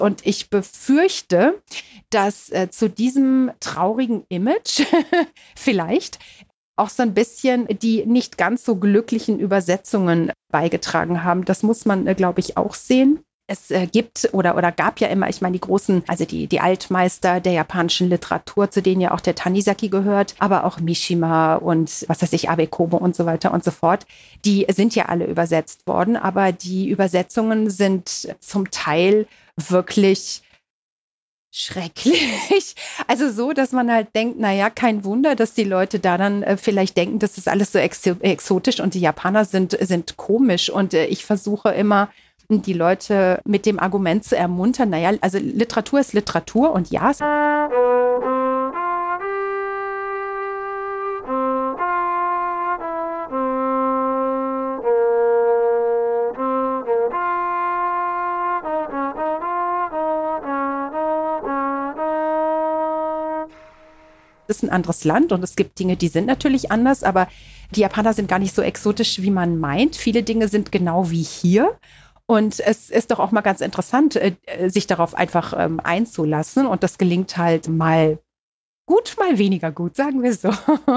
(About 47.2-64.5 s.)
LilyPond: \new Staff \with { instrumentName = "trombone" } { \time 4/4 \tempo 4 = 118 d'4 b4 c'4 f'4 | g'1 | c'4 f'2 e'4 | c'2. ais4~ |
ais2 c'4 ais8 f'8~ | f'2~ f'8 dis'8 cis'8 dis'8 | f'4 dis'4 cis'4 dis'4 | cis'4 dis'2. | }